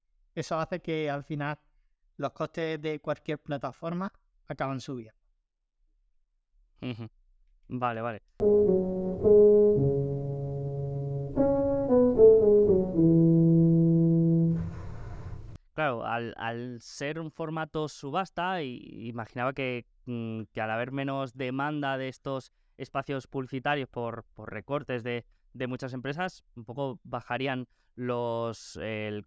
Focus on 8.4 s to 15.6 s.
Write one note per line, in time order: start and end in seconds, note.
8.40 8.65 G#3
8.65 9.18 F#3
9.23 9.76 G#3
9.76 11.35 C#3
11.36 11.88 C#4
11.88 12.15 B3
12.17 12.40 A3
12.40 12.67 G#3
12.67 12.94 F#3
12.94 14.53 E3